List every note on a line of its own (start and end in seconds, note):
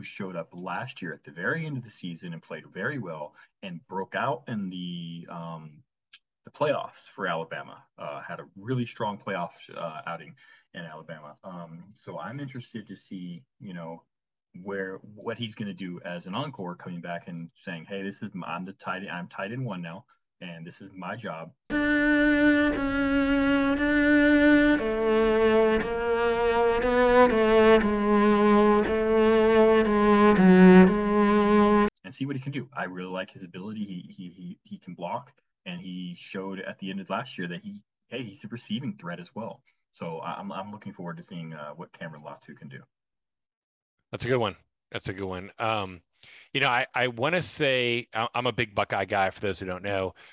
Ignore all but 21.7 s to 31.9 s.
21.70 22.72 D4
22.75 23.77 C#4
23.77 24.78 D4
24.78 25.80 A3
25.81 26.82 A#3
26.82 27.30 B3
27.30 27.81 A3
27.81 28.83 G#3
28.87 29.85 A3
29.85 30.36 G#3
30.37 30.87 F#3
30.87 31.88 G#3